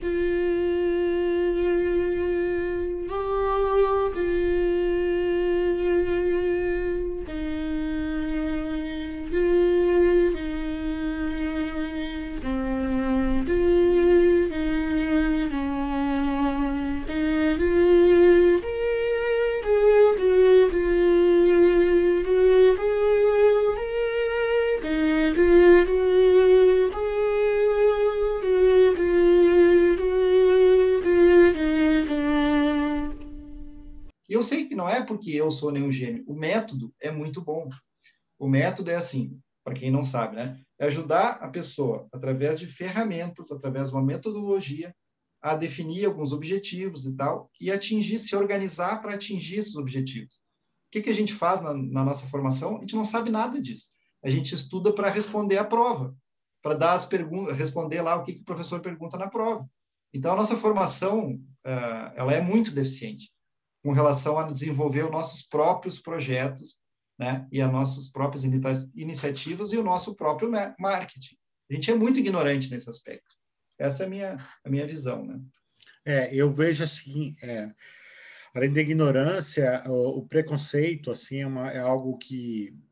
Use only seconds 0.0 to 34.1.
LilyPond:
\new Staff \with { instrumentName = "viola" } { \time 4/4 \tempo 4 = 58 f'2. g'4 | f'2. dis'4~ | dis'4 f'4 dis'2 | c'4 f'4 dis'4 cis'4~ |
cis'8 dis'8 f'4 ais'4 gis'8 fis'8 | f'4. fis'8 gis'4 ais'4 | dis'8 f'8 fis'4 gis'4. fis'8 | f'4 fis'4 f'8 dis'8 d'4 | }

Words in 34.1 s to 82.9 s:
E eu sei que não é porque eu sou nenhum gênio. O método é muito bom. O método é assim, para quem não sabe, né? É ajudar a pessoa, através de ferramentas, através de uma metodologia, a definir alguns objetivos e tal, e atingir, se organizar para atingir esses objetivos. O que, que a gente faz na, na nossa formação? A gente não sabe nada disso. A gente estuda para responder à prova para dar as perguntas, responder lá o que, que, o professor pergunta na prova. Então, a nossa formação uh, ela é muito deficiente com relação a desenvolver os nossos próprios projetos né, e as nossas próprias iniciativas e o nosso próprio marketing. A gente é muito ignorante nesse aspecto. Essa é a minha, a minha visão. Né? É, eu vejo assim, é, além da ignorância, o, o preconceito assim é, uma, é algo que